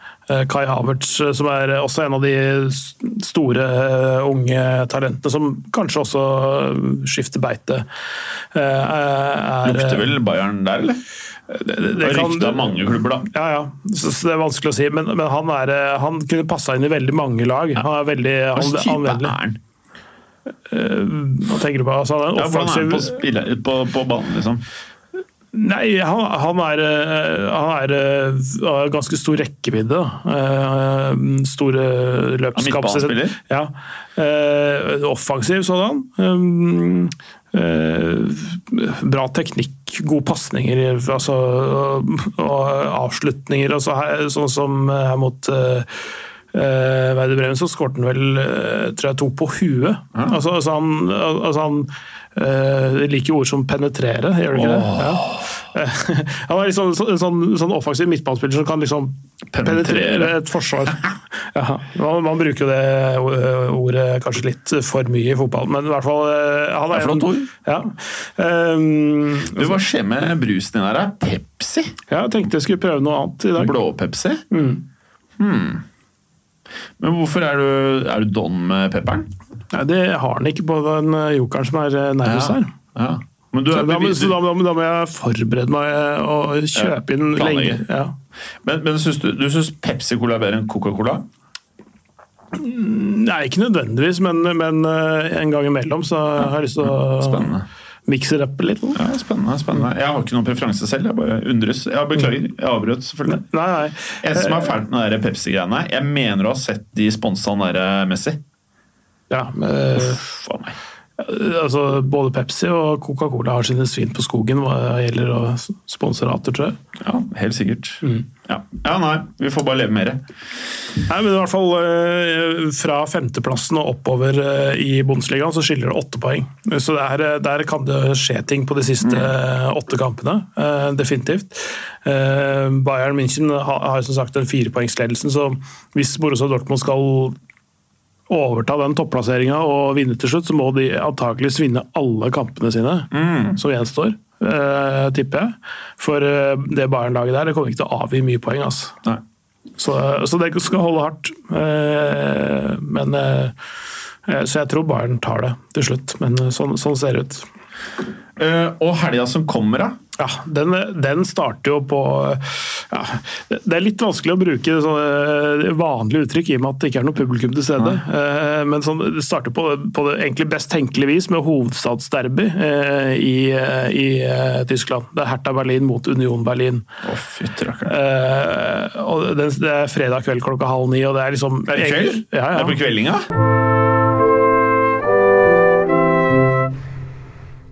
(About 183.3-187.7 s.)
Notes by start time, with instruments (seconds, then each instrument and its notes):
183.30 tuba A2, trombone C4, horn E4, trumpet A4
184.17 tuba A3, trumpet C5
185.01 tuba G3, trombone B3, horn G4, trumpet D5
185.44 tuba F3
185.85 tuba E3, trombone C4, trumpet E5
186.29 tuba C3